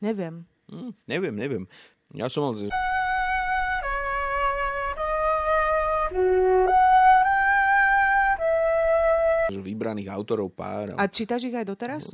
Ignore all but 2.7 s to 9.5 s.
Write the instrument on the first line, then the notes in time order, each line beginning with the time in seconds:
flute
2.70 F#5
3.82 C#5
4.96 D#5
6.10 F#4
6.66 F#5
7.23 G5
8.38 E5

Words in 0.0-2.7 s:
Neviem. Mm, neviem, neviem. Ja som mal